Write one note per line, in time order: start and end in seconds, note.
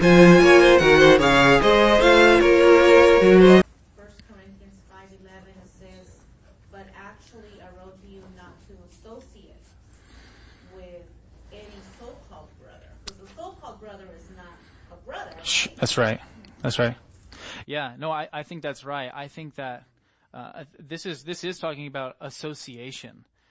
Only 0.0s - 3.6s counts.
0.00 0.40 F3
0.00 0.80 F4
0.00 0.41 C5
0.00 0.77 G#5
0.40 0.80 A#3
0.40 0.61 C#5
0.61 0.81 C5
0.77 1.19 D#3
0.77 1.19 F#4
0.77 0.98 A#4
0.77 1.17 F#5
0.98 1.18 C5
1.18 1.59 C#3
1.18 1.99 G#4
1.18 1.59 C#5
1.18 1.61 F5
1.61 1.99 G#3
1.61 2.40 C5
1.61 2.01 D#5
1.99 2.39 A3
1.99 3.20 F4
1.99 2.40 F5
2.40 3.20 A#3
2.40 3.40 A#4
2.40 3.40 C#5
3.20 3.61 F#3
3.20 3.60 F#4
3.40 3.60 C5
3.46 3.62 D#5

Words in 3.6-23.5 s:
First Corinthians five eleven, it says, but actually I wrote to you not to associate with any so-called brother, because the so-called brother is not a brother. right? That's right. That's right. Yeah, no, I, I think that's right. I think that uh, this is this is talking about association.